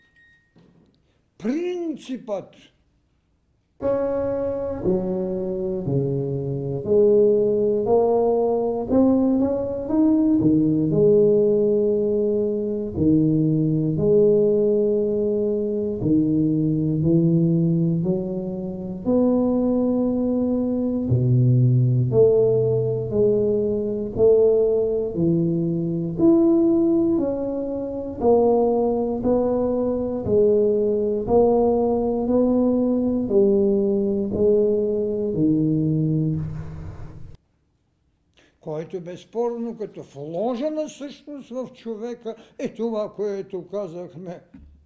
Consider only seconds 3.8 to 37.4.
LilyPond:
\new Staff \with { instrumentName = "tuba" } { \time 4/4 \tempo 4 = 59 cis'4 fis4 cis4 gis4 | ais4 c'8 cis'8 dis'8 dis8 gis4~ | gis4 dis4 gis2 | dis4 e4 fis4 b4~ |
b4 b,4 a4 gis4 | a4 e4 e'4 cis'4 | ais4 b4 gis4 ais4 | b4 g4 gis4 dis4 | }